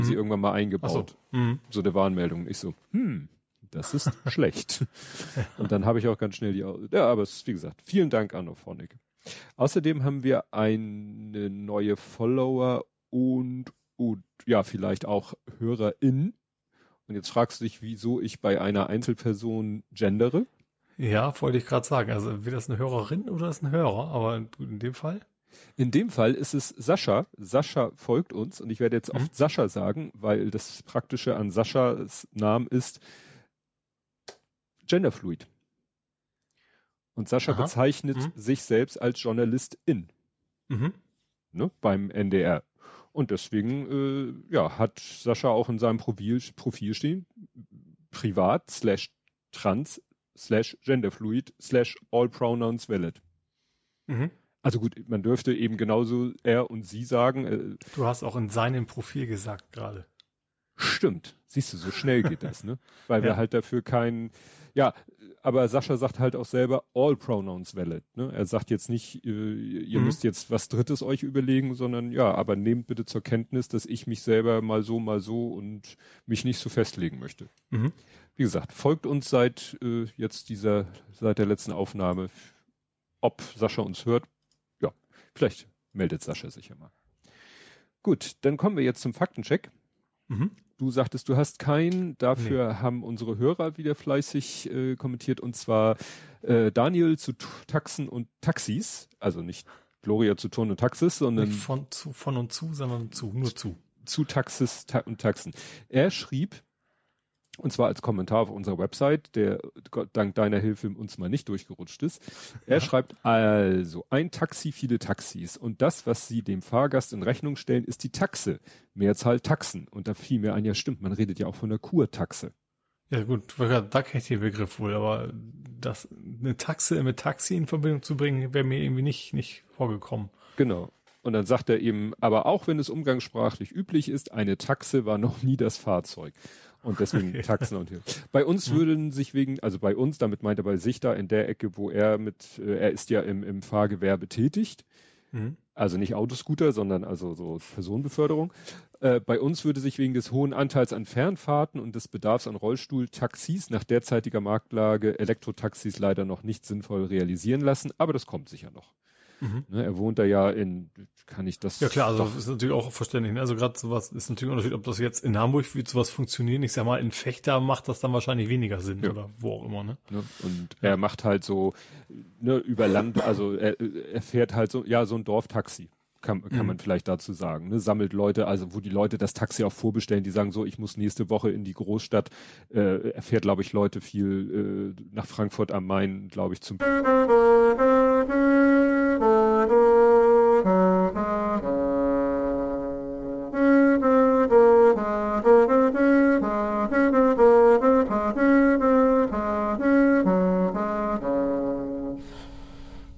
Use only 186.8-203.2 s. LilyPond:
\new Staff \with { instrumentName = "bassoon" } { \time 4/4 \tempo 4 = 125 cis'8 c'8 ais4 c'4 cis'4~ | cis'4 a4 ais2 | fis4 gis4 cis2~ | cis2 cis'4 c'4 |
ais4 gis4 ais8 c'8 cis'4 | gis4 cis'8 c'8 ais4 c'8 gis8 | cis'4 c'4 gis4 cis'4 | fis4 gis4 cis2 | }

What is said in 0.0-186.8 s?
sie irgendwann mal eingebaut. So. Mhm. so der Warnmeldung. Ich so, hm, das ist schlecht. Und dann habe ich auch ganz schnell die, ja, aber es ist, wie gesagt, vielen Dank an Ophonic. Außerdem haben wir eine neue Follower und, und ja, vielleicht auch HörerIn. Und jetzt fragst du dich, wieso ich bei einer Einzelperson gendere. Ja, wollte ich gerade sagen. Also, wird das eine Hörerin oder ist ein Hörer? Aber in dem Fall? In dem Fall ist es Sascha. Sascha folgt uns und ich werde jetzt mhm. oft Sascha sagen, weil das Praktische an Saschas Namen ist Genderfluid. Und Sascha Aha. bezeichnet mhm. sich selbst als Journalistin. Mhm. Ne, beim NDR. Und deswegen, äh, ja, hat Sascha auch in seinem Profil, Profil stehen, privat slash trans slash genderfluid slash all pronouns valid. Mhm. Also gut, man dürfte eben genauso er und sie sagen. Äh, du hast auch in seinem Profil gesagt gerade. Stimmt. Siehst du, so schnell geht das, ne? Weil ja. wir halt dafür keinen, ja, aber Sascha sagt halt auch selber all pronouns valid, ne? Er sagt jetzt nicht, äh, ihr mhm. müsst jetzt was Drittes euch überlegen, sondern ja, aber nehmt bitte zur Kenntnis, dass ich mich selber mal so, mal so und mich nicht so festlegen möchte. Mhm. Wie gesagt, folgt uns seit äh, jetzt dieser, seit der letzten Aufnahme. Ob Sascha uns hört, ja, vielleicht meldet Sascha sich ja mal. Gut, dann kommen wir jetzt zum Faktencheck. Mhm. Du sagtest, du hast keinen. Dafür nee. haben unsere Hörer wieder fleißig äh, kommentiert und zwar äh, Daniel zu Taxen und Taxis, also nicht Gloria zu Ton und Taxis, sondern nicht von zu von und zu, sondern zu nur zu zu Taxis ta und Taxen. Er schrieb, und zwar als Kommentar auf unserer Website, der dank deiner Hilfe uns mal nicht durchgerutscht ist. Er ja. schreibt also, ein Taxi, viele Taxis. Und das, was sie dem Fahrgast in Rechnung stellen, ist die Taxe. Mehrzahl Taxen. Und da fiel mir ein, ja stimmt, man redet ja auch von der Kurtaxe. Ja gut, da kenne ich den Begriff wohl, aber das, eine Taxe mit Taxi in Verbindung zu bringen, wäre mir irgendwie nicht, nicht vorgekommen. Genau. Und dann sagt er eben, aber auch wenn es umgangssprachlich üblich ist, eine Taxe war noch nie das Fahrzeug. Und deswegen Taxen und hier. Bei uns mhm. würden sich wegen, also bei uns, damit meint er bei sich da in der Ecke, wo er mit, äh, er ist ja im, im Fahrgewerbe tätig. Mhm. Also nicht Autoscooter, sondern also so Personenbeförderung. Äh, bei uns würde sich wegen des hohen Anteils an Fernfahrten und des Bedarfs an Rollstuhltaxis nach derzeitiger Marktlage Elektrotaxis leider noch nicht sinnvoll realisieren lassen, aber das kommt sicher noch. Mhm. Ne, er wohnt da ja in, kann ich das? Ja klar, also das ist natürlich auch verständlich. Ne? Also gerade sowas ist natürlich ein Unterschied, ob das jetzt in Hamburg wird sowas funktionieren. Ich sag mal, in Fechter macht das dann wahrscheinlich weniger Sinn ja. oder wo auch immer. Ne? ne? Und ja. er macht halt so ne, über Land, also er, er fährt halt so, ja, so ein Dorftaxi kann, kann mhm. man vielleicht dazu sagen. Ne? Sammelt Leute, also wo die Leute das Taxi auch vorbestellen, die sagen so, ich muss nächste Woche in die Großstadt. Äh, er fährt, glaube ich, Leute viel äh, nach Frankfurt am Main, glaube ich, zum